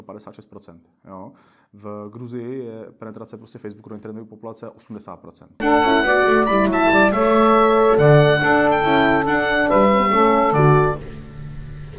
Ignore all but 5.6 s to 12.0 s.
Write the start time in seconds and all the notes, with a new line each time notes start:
5.60 D4 A4 F#5
5.82 C#4 E4
6.02 B3 F#4 D5
6.27 A3
6.45 G3 E4 B5
6.65 F#3 E5
6.72 A5
6.90 G3 D5
7.11 A3 A4 C#5 E5
7.97 D3 D5 F#5
8.39 D4 A4
8.70 G5
8.81 C#4 E4
9.25 D4 F#5
9.67 G3 B4 E5
9.91 C#4
9.97 B3
10.11 A3 C#4 A4
10.52 D3 F#4 D5